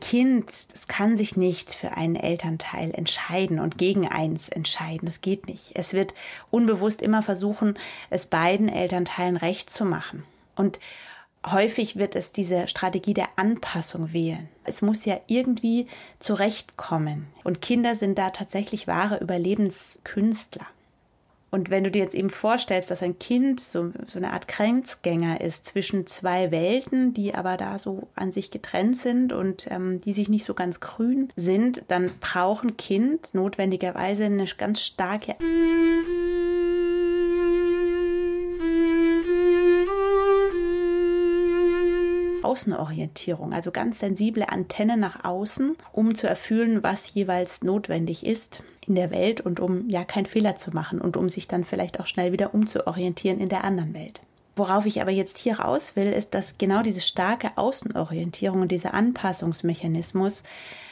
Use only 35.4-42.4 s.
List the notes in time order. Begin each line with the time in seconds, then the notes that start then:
35.40 E4
36.05 F4
38.59 E4
39.24 F4
39.86 G4
40.51 F4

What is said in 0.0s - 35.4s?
Kind, das kann sich nicht für einen Elternteil entscheiden und gegen eins entscheiden. Das geht nicht. Es wird unbewusst immer versuchen, es beiden Elternteilen recht zu machen. Und häufig wird es diese Strategie der Anpassung wählen. Es muss ja irgendwie zurechtkommen. Und Kinder sind da tatsächlich wahre Überlebenskünstler. Und wenn du dir jetzt eben vorstellst, dass ein Kind so, so eine Art Grenzgänger ist zwischen zwei Welten, die aber da so an sich getrennt sind und ähm, die sich nicht so ganz grün sind, dann braucht ein Kind notwendigerweise eine ganz starke